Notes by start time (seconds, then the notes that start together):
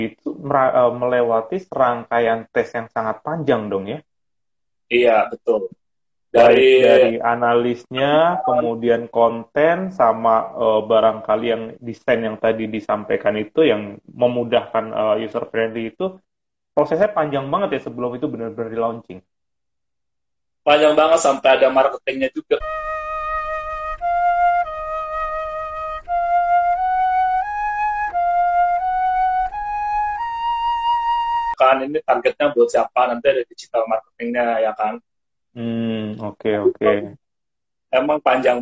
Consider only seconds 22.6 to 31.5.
22.60 D#5
24.00 F5
24.63 D#5
26.07 F5
26.75 F#5
27.41 G#5
28.12 F5
28.78 F#5
29.51 G#5
30.17 A#5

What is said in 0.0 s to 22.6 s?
itu eh, melewati serangkaian tes yang sangat panjang dong ya? Iya betul. Dari dari analisnya kemudian konten sama uh, barangkali yang desain yang tadi disampaikan itu yang memudahkan uh, user friendly itu prosesnya panjang banget ya sebelum itu benar-benar di launching panjang banget sampai ada marketingnya juga